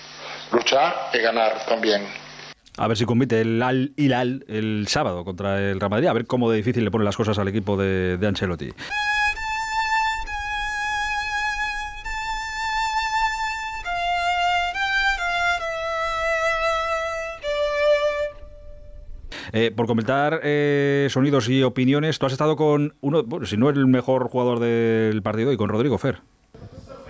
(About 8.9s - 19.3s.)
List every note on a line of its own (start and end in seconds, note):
8.90 9.35 G#5
9.35 10.25 A5
10.26 12.04 G#5
12.04 13.83 A5
13.84 14.73 F5
14.73 15.18 G5
15.18 15.60 F5
15.60 17.39 E5
17.42 18.32 D5